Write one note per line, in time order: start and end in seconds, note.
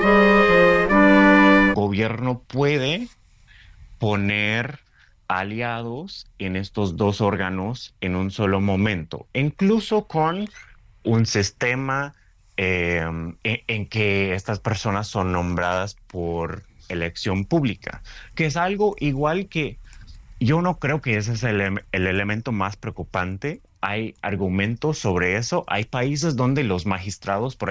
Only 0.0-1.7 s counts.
0.00 0.44 G3
0.00 0.88 G#4
0.00 0.87 C5
0.00 0.86 D#5
0.47 0.89 F3
0.88 1.74 G3
0.88 1.74 D4
0.88 1.74 B4
0.88 1.74 D5